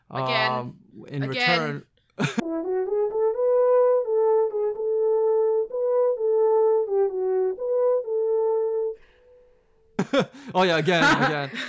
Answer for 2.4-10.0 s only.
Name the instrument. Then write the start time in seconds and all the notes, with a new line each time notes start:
horn
2.40 E4
2.63 F#4
2.86 G#4
3.10 A4
3.34 B4
4.04 A4
4.50 G#4
4.75 A4
5.70 B4
6.16 A4
6.87 G4
7.09 F#4
7.58 B4
8.04 A4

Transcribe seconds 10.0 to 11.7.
oh yeah, again, again,